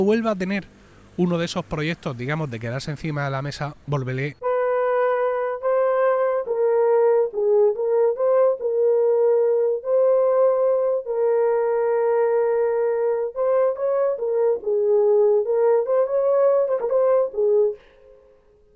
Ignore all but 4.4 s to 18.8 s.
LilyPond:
\new Staff \with { instrumentName = "horn" } { \time 4/4 \tempo 4 = 144 b'2. c''4~ | c''4 ais'2 gis'4 | ais'4 c''4 ais'2~ | ais'4 c''2. |
ais'1~ | ais'4. c''4 cis''4 ais'8~ | ais'8 gis'2 ais'4 c''8 | cis''4. c''16 ais'16 c''4 gis'4 | }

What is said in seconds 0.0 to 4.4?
vuelva a tener uno de esos proyectos, digamos, de quedarse encima de la mesa, volveré